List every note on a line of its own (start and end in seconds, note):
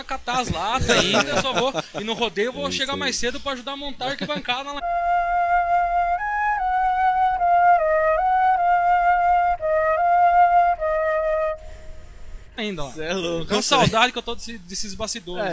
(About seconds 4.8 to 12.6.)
4.80 6.18 F5
6.18 6.58 G#5
6.58 7.38 F#5
7.38 7.77 F5
7.77 8.17 D#5
8.17 8.56 F#5
8.56 9.56 F5
9.59 9.96 D#5
9.96 10.76 F5
10.77 11.57 D#5